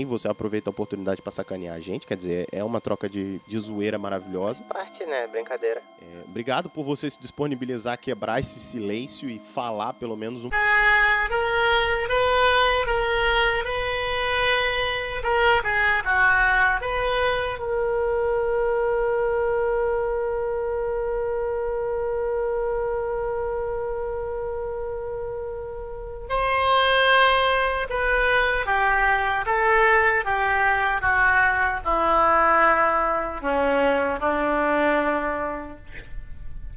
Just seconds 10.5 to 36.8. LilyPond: \new Staff \with { instrumentName = "oboe" } { \time 4/4 \tempo 4 = 76 gis'4 ais'4 b'4 ais'4 | b'2 ais'8 gis'8 fis'4 | b'4 ais'2.~ | ais'1~ |
ais'1 | c''2 b'4 g'4 | a'4 g'4 fis'4 e'4~ | e'4 cis'4 d'2 | }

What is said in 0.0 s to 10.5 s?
Você aproveita a oportunidade pra sacanear a gente. Quer dizer, é uma troca de, de zoeira maravilhosa. Parte, né? Brincadeira. É, obrigado por você se disponibilizar a quebrar esse silêncio e falar pelo menos um